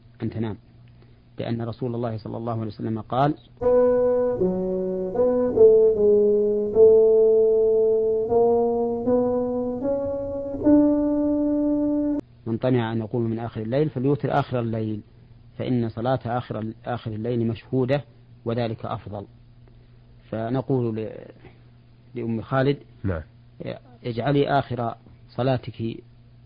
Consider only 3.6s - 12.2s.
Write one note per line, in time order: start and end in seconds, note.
3.61 4.38 B3
4.38 5.14 F#3
5.14 5.53 B3
5.56 5.94 A3
5.94 6.72 G#3
6.73 8.28 A3
8.28 9.05 A#3
9.05 9.81 B3
9.81 10.59 C#4
10.63 12.19 D4